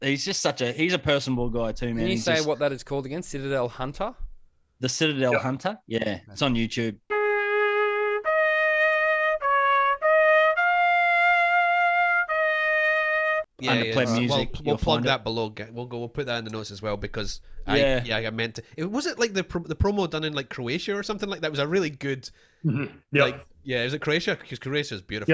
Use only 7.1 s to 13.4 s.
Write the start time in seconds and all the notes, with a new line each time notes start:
7.10 G#4
8.24 D#5
9.41 C#5
10.01 D#5
10.56 F5
12.28 D#5